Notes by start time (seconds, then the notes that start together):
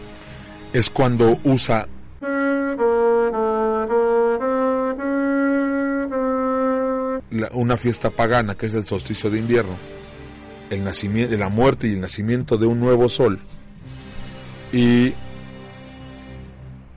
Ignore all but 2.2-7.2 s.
2.21 C#4
2.77 A#3
3.31 A3
3.88 A#3
4.39 C4
4.97 C#4
6.09 C4